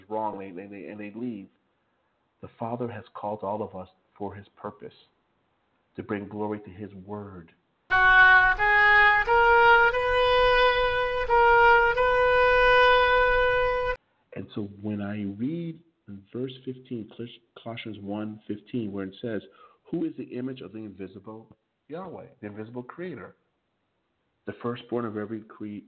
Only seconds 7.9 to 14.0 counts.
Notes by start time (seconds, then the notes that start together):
7.90 F#4
8.57 G#4
9.26 A#4
9.92 B4
11.28 A#4
11.95 B4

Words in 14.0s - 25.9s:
And so when I read in verse 15, Colossians 1 15, where it says, Who is the image of the invisible Yahweh, the invisible creator? The firstborn of every cre-